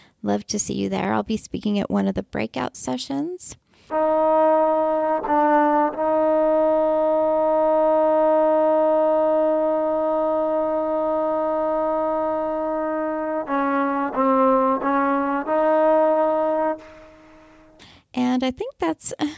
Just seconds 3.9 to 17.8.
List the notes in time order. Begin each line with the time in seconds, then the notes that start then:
3.90 D#4
5.26 D4
5.93 D#4
13.46 C#4
14.14 C4
14.82 C#4
15.46 D#4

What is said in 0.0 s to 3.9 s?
love to see you there. I'll be speaking at one of the breakout sessions.